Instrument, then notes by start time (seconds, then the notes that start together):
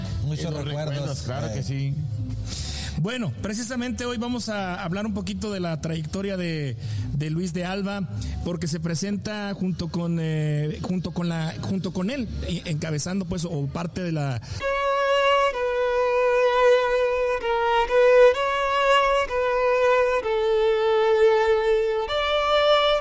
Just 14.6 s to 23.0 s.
violin
14.60 C#5
15.53 B4
17.40 A#4
17.88 B4
18.34 C#5
19.28 B4
20.22 A4
22.08 D5